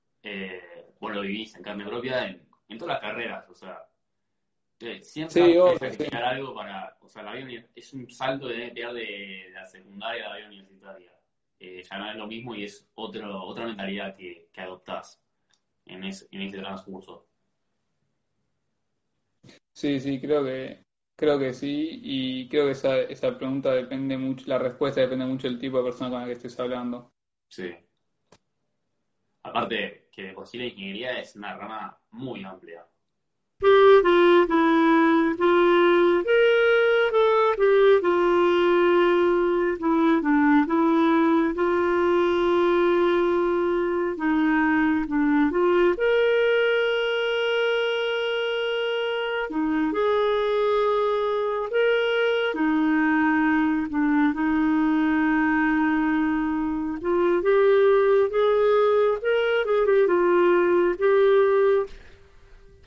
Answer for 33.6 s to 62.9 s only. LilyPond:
\new Staff \with { instrumentName = "clarinet" } { \time 4/4 \tempo 4 = 68 g'8 f'8 e'4 f'4 ais'4 | a'8 g'8 f'2 e'8 d'8 | e'4 f'2. | dis'4 d'8 f'8 ais'2~ |
ais'2 dis'8 gis'4.~ | gis'8 ais'4 dis'4. d'8 dis'8~ | dis'2~ dis'8 f'8 g'4 | gis'4 ais'8 gis'16 g'16 f'4 g'4 | }